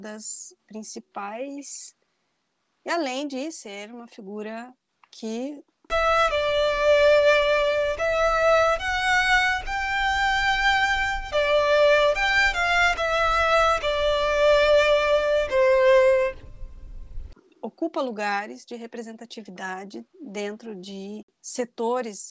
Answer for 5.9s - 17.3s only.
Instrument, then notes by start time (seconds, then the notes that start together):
violin
5.90 E5
6.30 D5
7.98 E5
8.79 F#5
9.66 G5
11.32 D5
12.15 G5
12.54 F5
12.96 E5
13.81 D5
15.49 C5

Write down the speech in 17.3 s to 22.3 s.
ocupa lugares de representatividade dentro de setores